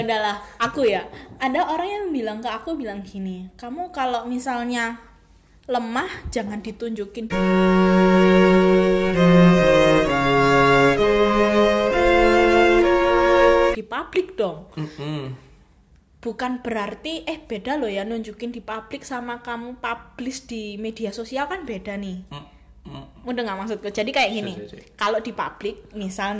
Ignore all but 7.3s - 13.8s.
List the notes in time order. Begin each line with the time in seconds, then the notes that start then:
7.30 F#3 F#4 A#4 C#5
9.13 F3 C5 D#5
9.61 D#3
10.04 C#3 C#5 F5
10.11 G#4
10.97 G#3 C5 D#5
11.91 A3 F4 F5
12.81 A#3 A#4 C#5